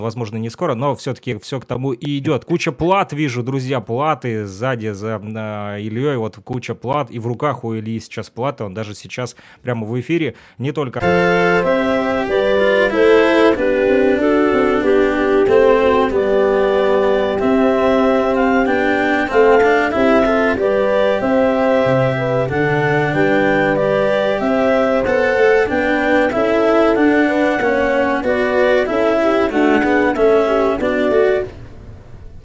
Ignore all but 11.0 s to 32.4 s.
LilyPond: <<
  \new Staff \with { instrumentName = "clarinet" } { \time 4/4 \tempo 4 = 94 f''4 e''4 d''4 c''4 | b'4 a'4 g'4 c''4 | d''2 e''4. f''8 | g''4 f''4 e''4 d''4 |
e''2 fis''4 g''4 | d''4 e''4 fis''4 g''4 | e''4 fis''2 d''4 | e''4 fis''4 e''4 d''4 | }
  \new Staff \with { instrumentName = "horn" } { \time 4/4 c''2 b'4 a'4 | g'4 fis'4 g'4. fis'8 | g'1~ | g'4 a'4 g'8 a'8 b'4 |
c''4. b'8 a'4 b'4~ | b'4 c''2 b'4 | a'4. b'8 cis''4 b'4 | a'8 g'8 fis'8 gis'8 a'8 g'8 fis'4 | }
  \new Staff \with { instrumentName = "cello" } { \time 4/4 a'4 g'4. f'8 e'4 | d'2. c'4 | b2 c'2 | d'4 c'8 d'8 e'8 f'8 g'4~ |
g'2 d'2 | g'2 a'4 d'4 | e'4 d'4 cis'4 fis'4 | e'4 a8 b8 cis'4 d'8 fis'8 | }
  \new Staff \with { instrumentName = "tuba" } { \time 4/4 f4 c'4 g4 a4 | b8 c'8 d'8 c'8 b4 a4 | g2 c'2 | b4 a4 c'4 g4 |
c'4 c4 d4 g4~ | g4 c'4 b8 a8 b4 | cis'4 d'4 ais4 b4 | cis'4 d'4 a4 b8 a8 | }
>>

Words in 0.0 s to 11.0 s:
возможно, не скоро, но все-таки все к тому и идет. Куча плат вижу, друзья, платы сзади за э, Ильей, вот куча плат, и в руках у Ильи сейчас платы, он даже сейчас прямо в эфире не только